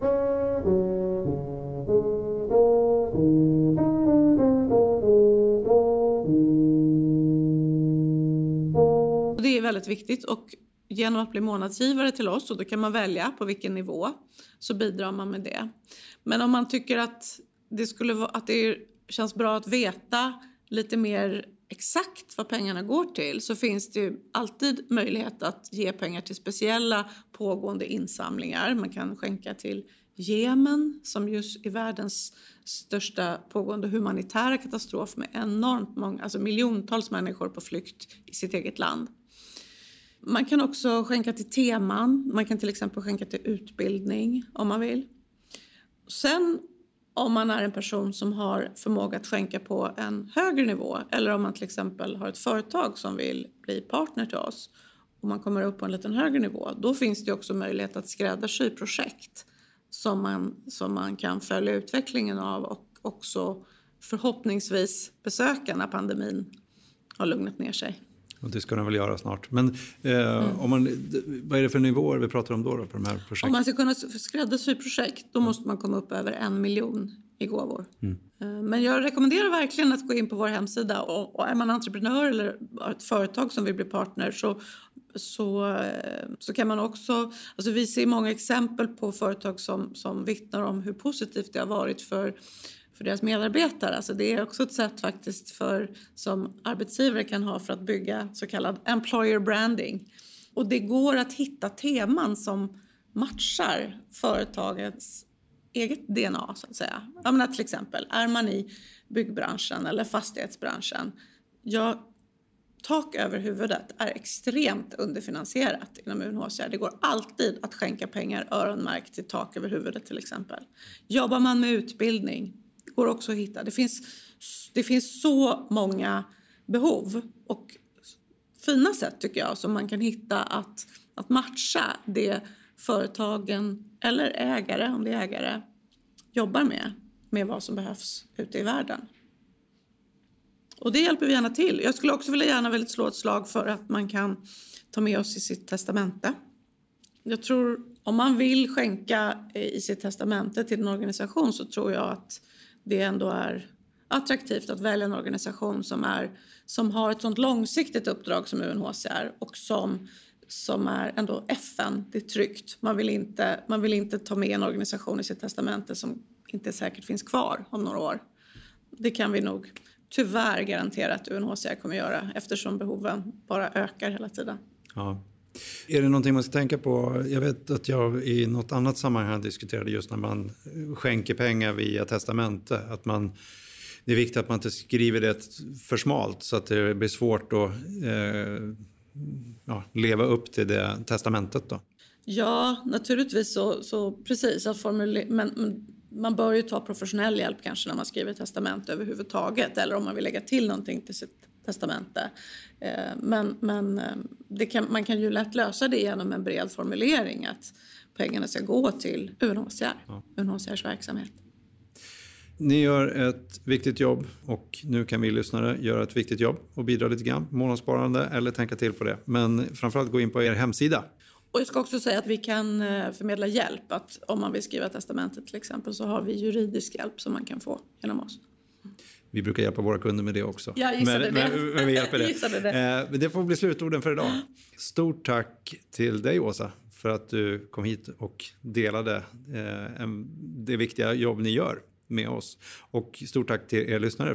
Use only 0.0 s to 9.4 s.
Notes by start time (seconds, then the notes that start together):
0.01 C#4
0.64 F#3
1.25 C#3
1.87 G#3
2.50 A#3
3.14 D#3
3.76 D#4
4.05 D4
4.37 C4
4.69 A#3
5.01 G#3
5.64 A#3
6.24 D#3
8.74 A#3